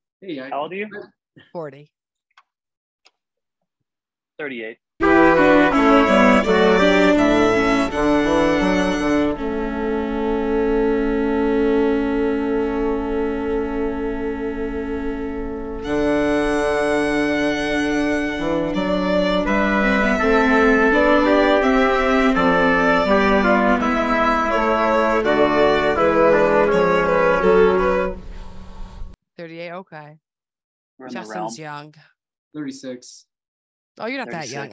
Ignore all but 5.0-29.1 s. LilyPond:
<<
  \new Staff \with { instrumentName = "violin" } { \time 4/4 \tempo 4 = 83 b'4 cis''4 d''4 e''4 | fis''2 e''2~ | e''1~ | e''2. fis''4~ |
fis''2. d''4 | e''2 d''4 e''4 | d''2 e''4 cis''4 | d''4 b'4 cis''8 b'8 a'8 b'8 | }
  \new Staff \with { instrumentName = "trumpet" } { \time 4/4 g'8 fis'8 e'4 fis'8 g'8 a'4~ | a'1~ | a'1~ | a'1~ |
a'1 | b'4 a'4. g'4. | a'4 g'8 f'8 e'2 | fis'4 e'8 d'8 cis'2 | }
  \new Staff \with { instrumentName = "viola" } { \time 4/4 e'8 d'8 cis'8 b8 a8 d'4 cis'8 | d'2 cis'2~ | cis'1~ | cis'2. d'4~ |
d'1~ | d'8 c'16 b16 c'4 d'4 c'4~ | c'4 b2 a4~ | a4 gis2 fis4 | }
  \new Staff \with { instrumentName = "bassoon" } { \time 4/4 e4 a8 g8 fis4 a,4 | d8 e8 fis8 d8 a2~ | a1~ | a2. d4~ |
d2~ d8 e8 fis4 | g4 a4 b4 c'4 | f4 g4 gis4 a4 | d4 e4 f4 fis4 | }
>>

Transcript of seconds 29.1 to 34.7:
Thirty-eight. Okay. Justin's young. 36. Oh, you're not 36. that young.